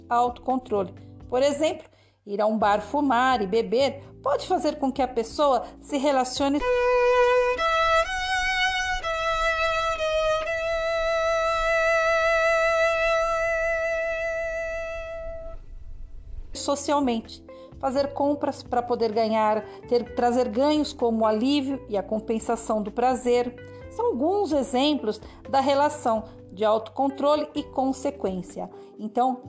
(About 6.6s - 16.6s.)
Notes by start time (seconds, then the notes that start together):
6.60 B4
7.57 E5
8.05 F#5
9.03 E5
9.98 D#5
10.45 E5